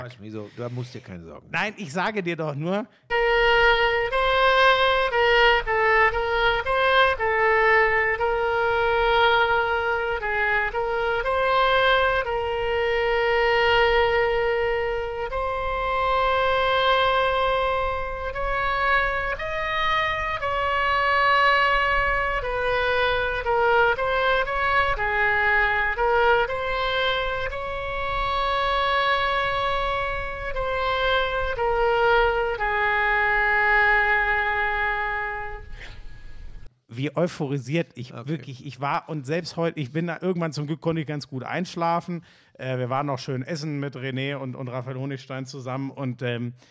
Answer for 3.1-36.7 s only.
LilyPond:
\new Staff \with { instrumentName = "oboe" } { \time 4/4 \tempo 4 = 59 ais'4 c''4 ais'8 a'8 ais'8 c''8 | a'4 ais'2 gis'8 ais'8 | c''4 ais'2. | c''2. cis''4 |
dis''4 cis''2 b'4 | ais'8 c''8 cis''8 gis'4 ais'8 c''4 | cis''2. c''4 | ais'4 gis'2. | }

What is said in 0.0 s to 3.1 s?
Aber Schmieso, da musst dir keine Sorgen. Nein, ich sage dir doch nur,